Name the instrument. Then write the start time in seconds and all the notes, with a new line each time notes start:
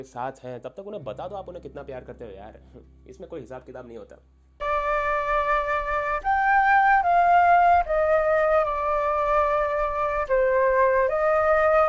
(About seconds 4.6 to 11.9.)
flute
4.60 D5
6.23 G5
7.02 F5
7.85 D#5
8.64 D5
10.28 C5
11.09 D#5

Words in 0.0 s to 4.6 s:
साथ हैं तब तक उन्हें बता दो आप उन्हें कितना प्यार करते हो यार। इसमें कोई हिसाब किताब नहीं होता।